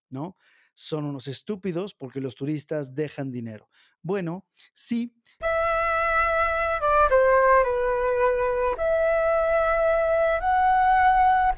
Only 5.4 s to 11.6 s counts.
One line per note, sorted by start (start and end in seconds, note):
5.41 6.80 E5
6.80 7.08 D5
7.10 7.63 C5
7.63 8.75 B4
8.77 10.40 E5
10.40 11.52 F#5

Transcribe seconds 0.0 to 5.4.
¿no? Son unos estúpidos porque los turistas dejan dinero. Bueno, sí,